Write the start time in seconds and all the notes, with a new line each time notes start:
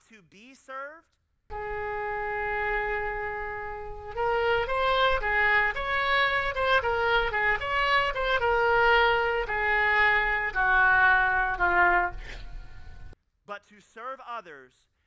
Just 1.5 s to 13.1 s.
1.50 G#4
4.15 A#4
4.67 C5
5.20 G#4
5.74 C#5
6.55 C5
6.82 A#4
7.31 G#4
7.60 C#5
8.14 C5
8.40 A#4
9.47 G#4
10.53 F#4
11.58 F4